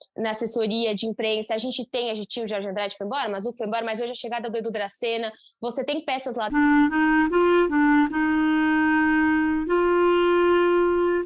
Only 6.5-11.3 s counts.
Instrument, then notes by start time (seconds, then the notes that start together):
clarinet
6.50 D4
6.89 D#4
7.29 F4
7.68 D4
8.09 D#4
9.66 F4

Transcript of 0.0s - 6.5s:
na, assessoria de imprensa, a gente tem, a gente tinha o Jorge Andrade foi embora, mas o foi embora, mas hoje a chegada do Edu Dracena, você tem peças lá